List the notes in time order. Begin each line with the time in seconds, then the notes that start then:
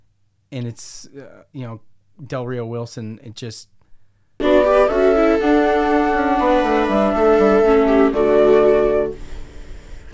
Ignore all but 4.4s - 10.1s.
4.40 B3 D4 F#4 D5
4.64 G4 B4
4.87 C#4 F#4 A4 E5
5.15 E4
5.39 D4 F#5
6.13 C#4
6.39 B3 B4
6.62 A3
6.87 G3 E5
7.14 A3 A4
7.38 G3
7.61 A3 C#4
7.86 G4
8.12 D3 A3 F#4 D5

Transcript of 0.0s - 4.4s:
and it's uh, you know Del Rio Wilson, it just